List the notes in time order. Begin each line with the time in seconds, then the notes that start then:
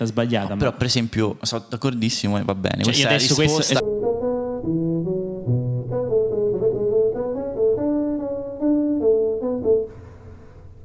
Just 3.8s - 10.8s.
3.80 G#3
4.02 A#3
4.20 B3
4.63 E3
5.03 F#3
5.46 B2
5.90 B3
6.09 A3
6.30 G#3
6.52 F#3
6.60 A3
6.73 G#3
6.90 A3
7.14 B3
7.34 C#4
7.55 A3
7.76 D4
8.18 C#4
8.60 D4
9.00 A3
9.41 B3
9.63 A3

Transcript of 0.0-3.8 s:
sbagliata. Però ma per esempio, sono d'accordissimo e va bene. Cioè, questa io è la adesso questo- risposta